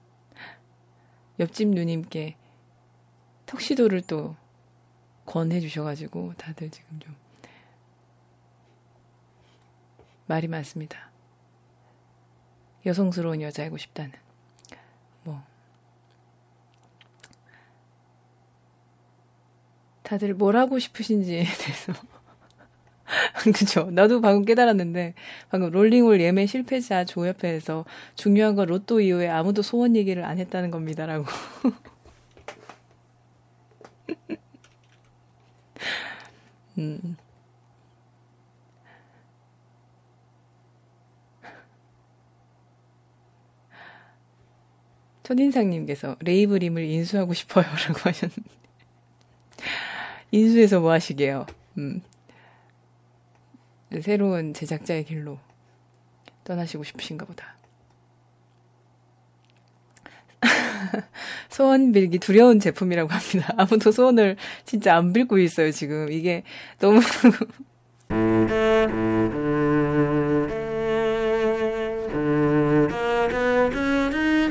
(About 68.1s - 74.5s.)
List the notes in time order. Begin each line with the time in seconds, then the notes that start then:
68.10 A2
68.49 A3
68.91 A2
69.32 D3
70.48 A3
72.13 D3
72.89 A#3
73.31 B3
73.73 C#4
74.12 D#4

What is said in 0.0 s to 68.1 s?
옆집 누님께 턱시도를 또 권해 주셔가지고 다들 지금 좀 말이 많습니다. 여성스러운 여자이고 싶다는 다들 뭘 하고 싶으신지에 대해서. 그쵸. 나도 방금 깨달았는데, 방금 롤링홀 예매 실패자 조협회에서 중요한 건 로또 이후에 아무도 소원 얘기를 안 했다는 겁니다라고. 음. 첫인상님께서 레이브림을 인수하고 싶어요. 라고 하셨는데. 인수해서 뭐 하시게요? 음. 새로운 제작자의 길로 떠나시고 싶으신가 보다. 소원 빌기 두려운 제품이라고 합니다. 아무도 소원을 진짜 안 빌고 있어요, 지금. 이게 너무,